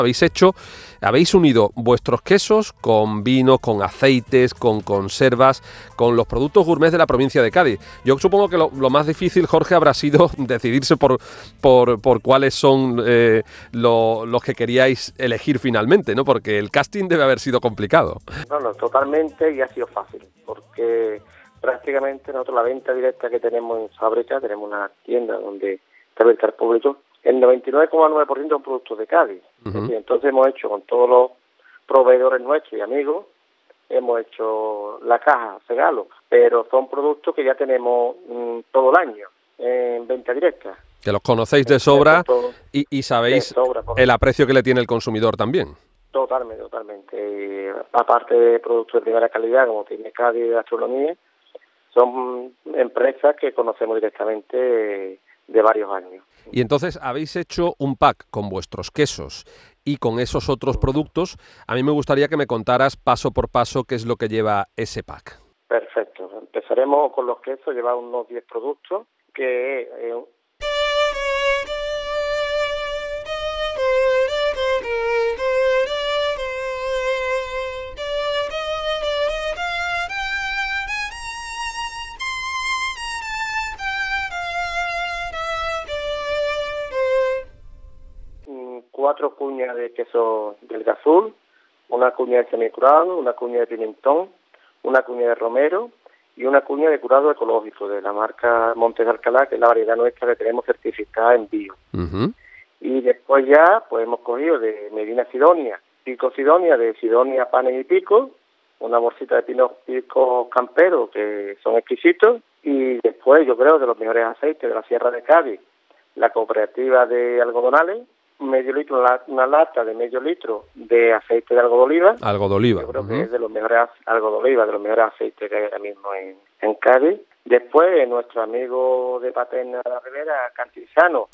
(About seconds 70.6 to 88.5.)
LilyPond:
\new Staff \with { instrumentName = "violin" } { \time 4/4 \tempo 4 = 114 d''4 cis''4 d''2~ | d''4 dis''4 c''4 d''8 c''8 | ais'4 c''4 d''4 c''4~ | c''2 d''4 dis''4 |
d''8 dis''8 f''4 g''4. gis''8 | ais''2 c'''4. ais''8 | a''4 g''4 f''2 | e''4 d''2 c''4 | }